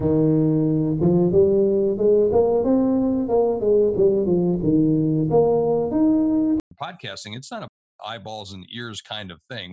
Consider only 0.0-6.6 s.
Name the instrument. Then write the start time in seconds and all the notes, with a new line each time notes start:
tuba
0.00 D#3
1.00 F3
1.32 G3
1.97 G#3
2.32 A#3
2.64 C4
3.28 A#3
3.60 G#3
3.96 G3
4.25 F3
4.63 D#3
5.30 A#3
5.91 D#4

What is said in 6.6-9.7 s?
podcasting, it's not a eyeballs and ears kind of thing.